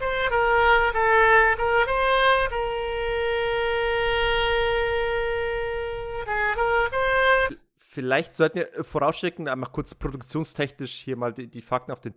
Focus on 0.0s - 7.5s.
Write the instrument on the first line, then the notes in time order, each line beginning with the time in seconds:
oboe
0.00 C5
0.30 A#4
0.93 A4
1.58 A#4
1.86 C5
2.51 A#4
6.26 G#4
6.56 A#4
6.92 C5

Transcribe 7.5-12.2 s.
vielleicht sollten wir äh, vorausschicken, einmal kurz produktionstechnisch hier mal die, die Fakten auf den